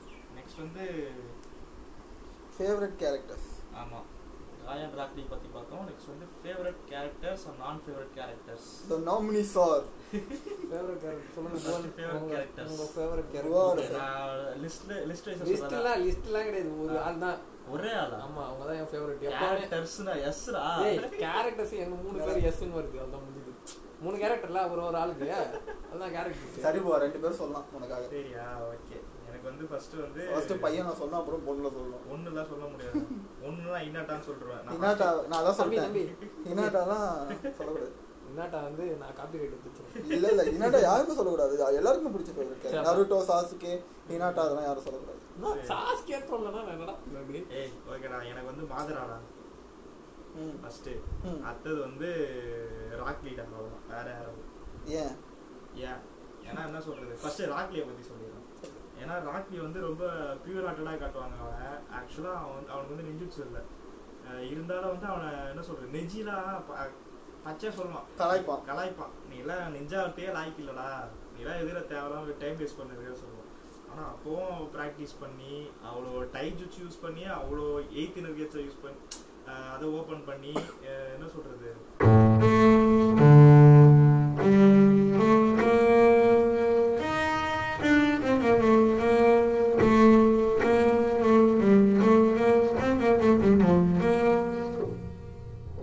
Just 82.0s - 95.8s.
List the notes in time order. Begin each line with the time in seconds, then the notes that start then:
82.02 A2
82.41 A3
83.18 D3
84.41 G3
85.18 A3
85.60 A#3
86.99 D#4
87.81 D4
88.22 C4
88.41 A#3
88.61 A3
88.99 A#3
89.81 A3
90.63 A#3
91.22 A3
91.60 G3
92.01 A3
92.36 A#3
92.80 C4
92.99 A#3
93.20 A3
93.41 G3
93.60 F3
94.00 A#3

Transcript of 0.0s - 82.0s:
நெக்ஸ்ட் வந்து ஃபேவரட் கேரக்டர்ஸ் ஆமா. ராயன் ராக்லி பத்தி பார்த்தோம். நெக்ஸ்ட் வந்து ஃபேவரட் கேரக்டர்ஸ் அண்ட் நான் favourite characters the nominees are favourite character சொல்லுங்க உங்க- favorite உங்க- ஃபேவரட். கேரக்டர் லிஸ்ட்ல லிஸ்ட் வைஸ் லிஸ்ட்லாம் லிஸ்ட்லாம் கிடையாது. ஒரு ஆள் தான் ஒரே ஆளா? ஆமா அவங்க தான் என் ஃபேவரட் கேரக்டர்ஸ்னா எஸ்ரா கேரக்டர்ஸ் எங்க மூணு பேர் எஸ்ன்னு வருது. அதான் முடியுது மூணு கேரக்டர்ல ஒரு ஒரு ஆளுக்கு. அதுதான் கேரக்டர் சரி போ ரெண்டு பேரும் சொல்லலாம் உனக்காக. சரியா? ஓகே. எனக்கு வந்து ஃபர்ஸ்ட் வந்து ஃபர்ஸ்ட் பையன் நான் சொன்னா அப்புறம் பொண்ணுல சொல்லணும். ஒண்ணுலாம் சொல்ல முடியாது. ஒண்ணுலாம் இன்னாட்டான்னு சொல்லிடுவேன் நான் இனாட்டா நான் அதான் தம்பி. இனாட்டாலாம் சொல்லக்கூடாது. இன்னாட்டா வந்து நான் காப்பி ரைட் எடுத்துச்சேன் இல்ல இல்ல யாருக்கும் சொல்லக்கூடாது. எல்லாருக்கும் பிடிச்ச ஃபேவரட் சரி. நருட்டோ சாசுகே இனாட்டா அதெல்லாம் யாரும் சொல்லக்கூடாது. சாஸ் கேட்கலன்னா என்னடா ஏய் ஓகேடா எனக்கு வந்து மாதராடா. ம். ஃபர்ஸ்ட் ம். அடுத்தது வந்து ராக்லிடா அவ்வளவுதான். வேற யாரும் ஏன்? ஏன்? ஏன்னா என்ன சொல்றது? ஃபர்ஸ்ட் ராக்லியை பத்தி சொல்லிடுறேன். ஏன்னா ராக்லி வந்து ரொம்ப பியூர் ஹார்ட்டடா காட்டுவாங்க அவன் ஆக்சுவலா அவன் வந்து அவனுக்கு வந்து நெஞ்சுச்சு இல்லை. இருந்தாலும் வந்து அவனை என்ன சொல்றது நெஞ்சிலாம் ப- பச்சையா சொல்லுவான். கலாய்ப்பான். கலாய்ப்பான் நீ எல்லாம் நெஞ்சாவத்தையே லாய்க்கு இல்லடா. நீ எல்லாம் எதிர தேவையில்லாம டைம் வேஸ்ட் பண்ணிருக்க சொல்லுவான். ஆனா அப்பவும் ப்ராக்டிஸ் பண்ணி அவ்வளோ டைம் ஜுச்சு யூஸ் பண்ணி அவ்வளோ எயித் இனர்கேட்ஸை யூஸ் பண்ணி அதை ஓப்பன் பண்ணி என்ன சொல்றது